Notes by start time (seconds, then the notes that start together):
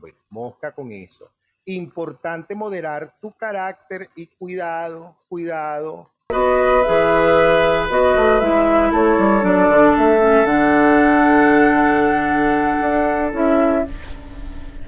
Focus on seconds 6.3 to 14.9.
6.30 B3 F#4 B4 D#5
6.83 E3 G#4 E5
7.89 B3 F#4 D#5
8.15 A3
8.39 G#3 E4 E5
8.91 A3 A4 C#5
9.18 G3
9.40 F#3 D4 D5
9.68 D3
9.97 A3 E5
10.19 C#4
10.44 D3 D4 F#5
12.81 D4
13.32 C#4 E4 E5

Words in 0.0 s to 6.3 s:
Bueno, mosca con eso importante moderar tu carácter y cuidado, cuidado